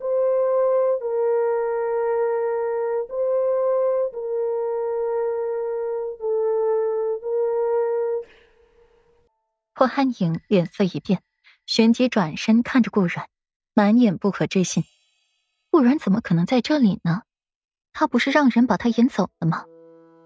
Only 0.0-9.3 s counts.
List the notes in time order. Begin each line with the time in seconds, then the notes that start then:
0.00 C5
1.01 A#4
3.09 C5
4.13 A#4
6.19 A4
7.22 A#4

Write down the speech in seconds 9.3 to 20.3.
霍安影脸色一变，旋即转身看着顾阮，满眼不可置信：“顾阮怎么可能在这里呢？他不是让人把他引走了吗？”